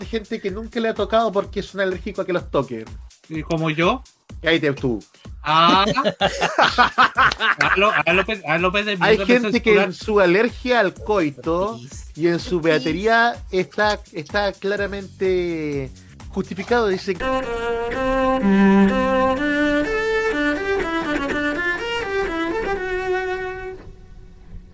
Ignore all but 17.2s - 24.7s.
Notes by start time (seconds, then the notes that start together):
17.20 C4
17.43 A#3
17.94 C4
18.41 G3
18.89 C4
19.37 D4
19.84 A4
20.32 D4
20.56 G4
20.82 E4
21.05 D4
21.17 C#4
21.32 D4
21.55 F4
21.79 A#4
22.02 G4
22.27 E4
22.51 A4
22.65 G4
22.76 F#4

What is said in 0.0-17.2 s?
gente que nunca le ha tocado porque es un alérgico a que los toquen. ¿Y como yo? Ahí te tú. Ah. a, Lo- a López, a López de Hay gente que en su alergia al coito y en su beatería está, está claramente justificado. Dicen